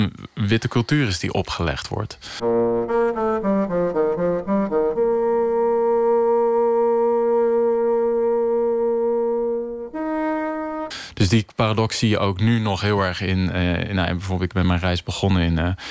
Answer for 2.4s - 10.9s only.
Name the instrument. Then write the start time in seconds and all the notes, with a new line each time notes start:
bassoon
2.40 A#2
2.87 A#3
3.14 A3
3.42 G3
3.68 F3
3.93 D#3
4.15 F3
4.46 G3
4.69 D#3
4.94 A#3
9.93 D#4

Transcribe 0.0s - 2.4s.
witte cultuur is die opgelegd wordt.